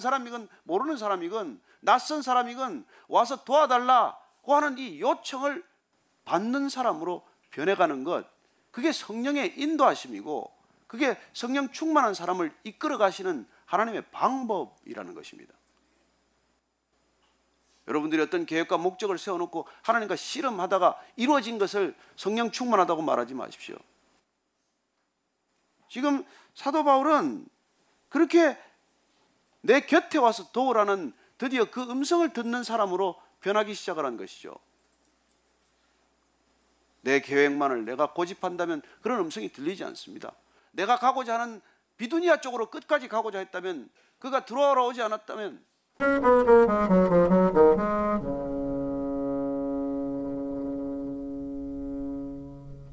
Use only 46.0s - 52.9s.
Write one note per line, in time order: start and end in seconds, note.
46.00 46.20 C#4
46.22 46.44 B3
46.46 46.66 A#3
46.66 46.88 G#3
46.88 47.09 F#3
47.09 47.28 F3
47.28 47.50 F#3
47.54 47.75 D#3
47.76 48.19 G#3
48.19 52.93 C#3